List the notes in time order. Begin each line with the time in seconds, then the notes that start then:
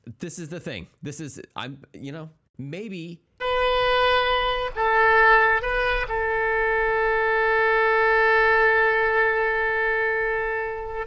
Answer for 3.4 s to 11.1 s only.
3.40 B4
4.75 A4
5.61 B4
6.08 A4